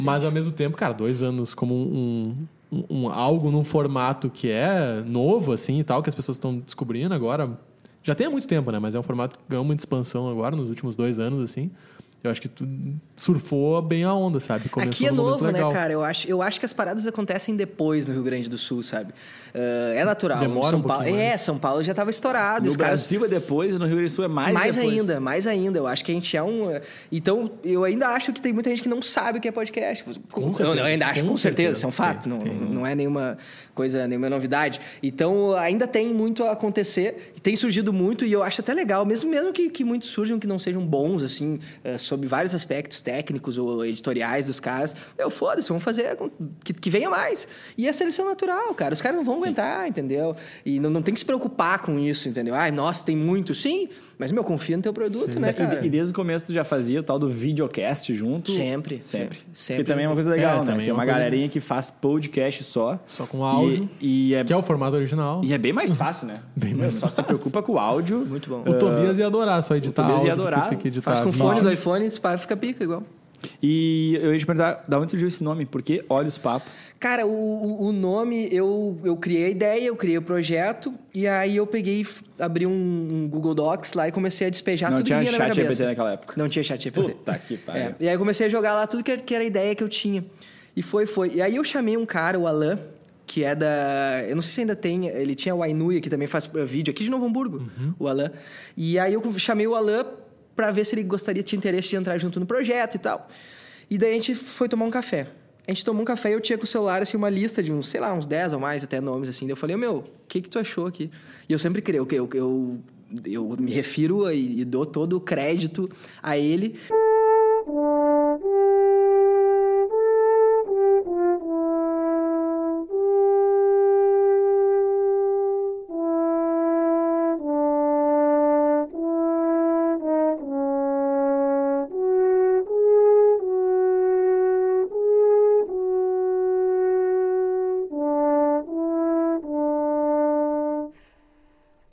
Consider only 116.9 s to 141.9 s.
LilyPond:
\new Staff \with { instrumentName = "horn" } { \time 4/4 \tempo 4 = 80 a'4 d'4 g'2 | a'4 g'8 f'8 e'2 | g'1 | e'2 d'2 |
e'4. dis'8 cis'2 | fis'4 gis'4 fis'2 | gis'4 fis'2. | d'4 e'4 d'2 | }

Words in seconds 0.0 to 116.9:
Mas ao mesmo tempo, cara, dois anos como um, um, um, algo num formato que é novo, assim e tal, que as pessoas estão descobrindo agora. Já tem há muito tempo, né? Mas é um formato que ganhou muita expansão agora, nos últimos dois anos, assim. Eu acho que tu surfou bem a onda, sabe? Começou Aqui é novo, né, cara? Eu acho, eu acho que as paradas acontecem depois no Rio Grande do Sul, sabe? Uh, é natural. Demora São um Paulo, mais. É, São Paulo já estava estourado. No os Brasil caras... é depois, no Rio Grande do Sul é mais Mais depois. ainda, mais ainda. Eu acho que a gente é um... Então, eu ainda acho que tem muita gente que não sabe o que é podcast. Com eu, eu ainda acho, com, com certeza. Isso é um fato. Tem, não, tem. não é nenhuma coisa, nenhuma novidade. Então, ainda tem muito a acontecer. Tem surgido muito e eu acho até legal. Mesmo, mesmo que, que muitos surjam que não sejam bons, assim, uh, sob vários aspectos técnicos ou editoriais dos caras. Eu, foda-se, vamos fazer que, que venha mais. E a seleção natural, cara. Os caras não vão Sim. aguentar, entendeu? E não, não tem que se preocupar com isso, entendeu? Ai, nossa, tem muito. Sim, mas, meu, confia no teu produto, Sim. né, cara? E, e, desde o começo tu já fazia o tal do videocast junto? Sempre, sempre. sempre. Que também é uma coisa legal, é, né? Tem é uma, uma galerinha que faz podcast só. Só com áudio. E, e é, que é o formato original. E é bem mais fácil, né? bem mais fácil. Se preocupa com o áudio. Muito bom. O uh, Tobias ia adorar só editar. O Tobias ia adorar. Que, que editar faz com fone do iPhone e fica pica igual. E eu ia te perguntar, da onde surgiu esse nome? Por que Olhos Papo? Cara, o, o nome, eu, eu criei a ideia, eu criei o projeto, e aí eu peguei, abri um, um Google Docs lá e comecei a despejar Não tudo que vinha na minha cabeça. Não tinha chat naquela época? Não tinha chat GPT. Puta que pariu. É. E aí eu comecei a jogar lá tudo que, que era a ideia que eu tinha. E foi, foi. E aí eu chamei um cara, o Alan, que é da. Eu não sei se ainda tem. Ele tinha o Ainui, que também faz vídeo aqui de Novo Hamburgo, uhum. o Alan. E aí eu chamei o Alan para ver se ele gostaria, tinha interesse de entrar junto no projeto e tal. E daí a gente foi tomar um café. A gente tomou um café e eu tinha com o celular, assim, uma lista de uns, sei lá, uns 10 ou mais até nomes, assim. Daí eu falei, meu, o que que tu achou aqui? E eu sempre creio que eu, eu, eu me refiro e, e, dou todo o crédito a ele.